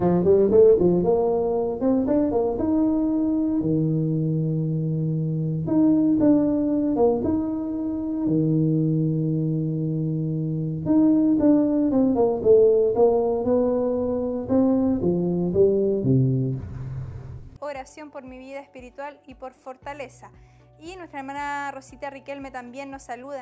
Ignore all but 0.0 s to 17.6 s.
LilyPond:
\new Staff \with { instrumentName = "tuba" } { \time 4/4 \tempo 4 = 116 f8 g8 a8 f8 ais4. c'8 | d'8 ais8 dis'2 dis4~ | dis2. dis'4 | d'4. ais8 dis'2 |
dis1~ | dis4 dis'4 d'4 c'8 ais8 | a4 ais4 b2 | c'4 f4 g4 c4 | }